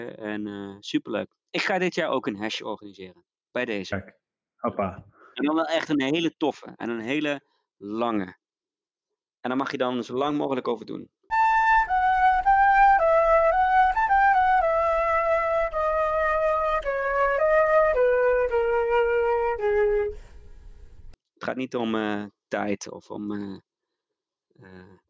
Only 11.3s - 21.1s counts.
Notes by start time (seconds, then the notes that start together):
11.30 A5
11.87 F#5
12.44 G5
12.99 E5
13.51 F#5
13.94 A5
14.08 G5
14.34 F#5
14.61 E5
15.71 D#5
16.83 C#5
17.39 D#5
17.94 B4
18.49 A#4
19.57 G#4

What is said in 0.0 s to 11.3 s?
En eh, superleuk. Ik ga dit jaar ook een hash organiseren. bij deze. Kijk, hoppa. En dan wel echt een hele toffe en een hele lange. En daar mag je dan zo lang mogelijk over doen.